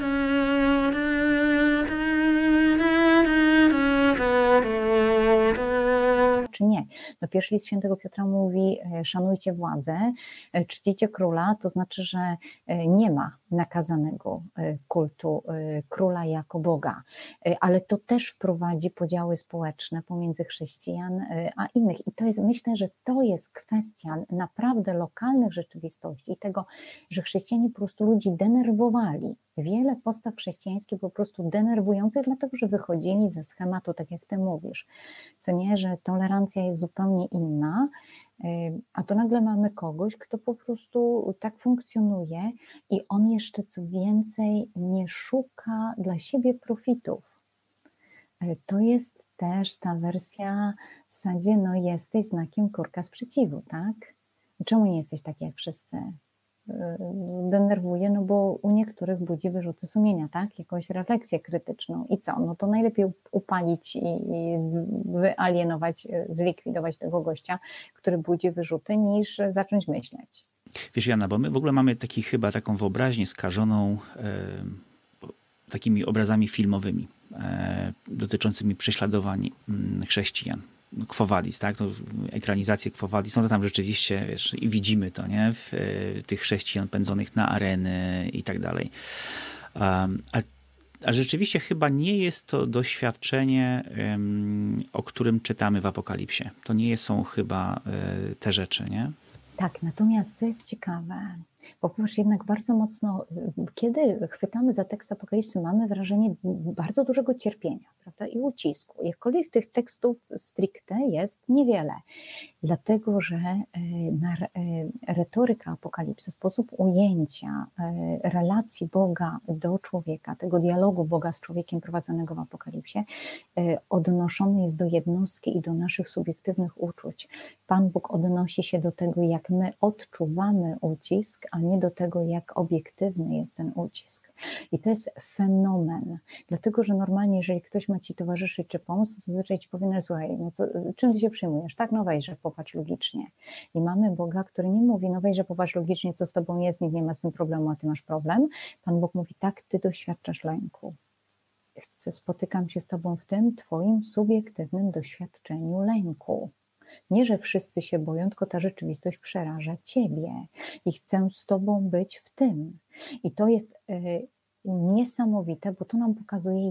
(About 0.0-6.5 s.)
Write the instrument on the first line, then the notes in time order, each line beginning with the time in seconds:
cello
0.00 C#4
0.93 D4
1.88 D#4
2.79 E4
3.24 D#4
3.70 C#4
4.17 B3
4.63 A3
5.55 B3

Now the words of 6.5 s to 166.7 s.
czy nie. No pierwszy list świętego Piotra mówi, szanujcie władzę, czcicie króla, to znaczy, że nie ma nakazanego kultu króla jako Boga, ale to też wprowadzi podziały społeczne pomiędzy chrześcijan a innych. I to jest, myślę, że to jest kwestia naprawdę lokalnych rzeczywistości i tego, że chrześcijanie po prostu ludzi denerwowali. Wiele postaw chrześcijańskich po prostu denerwujących, dlatego że wychodzili ze schematu, tak jak ty mówisz. Co nie, że tolerancja jest zupełnie inna, y, a tu nagle mamy kogoś, kto po prostu tak funkcjonuje i on jeszcze co więcej nie szuka dla siebie profitów. Y, to jest też ta wersja w zasadzie, no jesteś znakiem kurka sprzeciwu, tak? Czemu nie jesteś taki jak wszyscy? Denerwuje, no bo u niektórych budzi wyrzuty sumienia, tak? Jakąś refleksję krytyczną. I co? No to najlepiej upalić i, wyalienować, zlikwidować tego gościa, który budzi wyrzuty, niż zacząć myśleć. Wiesz, Jana, bo my w ogóle mamy taki chyba taką wyobraźnię skażoną e, takimi obrazami filmowymi e, dotyczącymi prześladowań mm, chrześcijan. Quo Vadis, tak? To ekranizację Quo no to tam rzeczywiście, wiesz, i widzimy to, nie? W, w tych chrześcijan pędzonych na areny i tak dalej. Um, ale A rzeczywiście chyba nie jest to doświadczenie, o którym czytamy w Apokalipsie. To nie są chyba e, te rzeczy, nie? Tak, natomiast co jest ciekawe, bo jednak bardzo mocno, kiedy chwytamy za tekst Apokalipsy, mamy wrażenie bardzo dużego cierpienia prawda, i ucisku. Jakkolwiek tych tekstów stricte jest niewiele, dlatego że na e, retoryka Apokalipsy, sposób ujęcia relacji Boga do człowieka, tego dialogu Boga z człowiekiem prowadzonego w Apokalipsie, odnoszony jest do jednostki i do naszych subiektywnych uczuć. Pan Bóg odnosi się do tego, jak my odczuwamy ucisk, a nie do tego, jak obiektywny jest ten ucisk. I to jest fenomen, dlatego że normalnie, jeżeli ktoś ma ci towarzyszyć czy pomóc, zazwyczaj ci powie, no słuchaj, no co, czym ty się przyjmujesz? Tak, no weź, że popatrz logicznie. I mamy Boga, który nie mówi, no weź, że popatrz logicznie, co z tobą jest, nikt nie ma z tym problemu, a ty masz problem. Pan Bóg mówi, tak, ty doświadczasz lęku. Chcę, spotykam się z tobą w tym twoim subiektywnym doświadczeniu lęku. Nie, że wszyscy się boją, tylko ta rzeczywistość przeraża ciebie i chcę z tobą być w tym. I to jest e, niesamowite, bo to nam pokazuje,